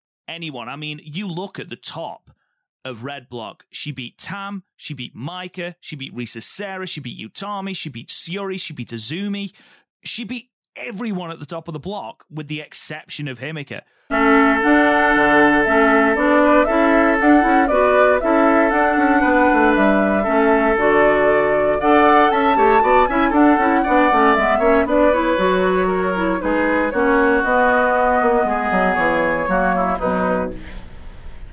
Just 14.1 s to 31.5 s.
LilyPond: <<
  \new Staff \with { instrumentName = "flute" } { \time 4/4 \tempo 4 = 117 e''4 fis''2 e''4 | d''4 e''4 fis''4 d''4 | e''4 fis''2 e''4~ | e''4 d''2 fis''4 |
a''4. gis''8 fis''2 | e''4 d''8 cis''2~ cis''8 | b'4 cis''4 dis''2~ | dis''4 cis''2 b'4 | }
  \new Staff \with { instrumentName = "oboe" } { \time 4/4 a'1~ | a'8 b'8 a'2 b'4 | a'2 b'2 | a'2. d''4 |
e''8 cis''8 d''8 e''8 a'4 d''4~ | d''8 cis''8 b'2 ais'4 | gis'4 fis'2. | gis'2 fis'8 e'8 dis'4 | }
  \new Staff \with { instrumentName = "clarinet" } { \time 4/4 cis'4 d'2 cis'4 | d'4 e'4 d'8 e'8 fis'4 | e'4 d'2. | cis'4 fis'2 a'4~ |
a'8 g'8 fis'8 e'8 d'8 e'8 d'8 cis'8 | b8 cis'8 d'8 e'8 fis'4. e'8 | dis'4 cis'4 b2~ | b2 ais4 fis4 | }
  \new Staff \with { instrumentName = "bassoon" } { \time 4/4 a4 d'4 d4 a4 | b4 cis'4 d'8 cis'8 b4 | cis'4 d'8 cis'8 b8 a8 g4 | a4 d2 d'4 |
cis'8 a8 b8 cis'8 d'8 cis'8 b8 a8 | gis8 ais8 b4 fis2 | gis4 ais4 b4. ais8 | gis8 fis8 e4 fis4 b,4 | }
>>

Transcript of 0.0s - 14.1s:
anyone. I mean, you look at the top of Red Block. She beat Tam, she beat Maika, she beat Risa Sera, she beat Utami, she beat Syuri, she beat Azumi, she beat everyone at the top of the block with the exception of Himeka.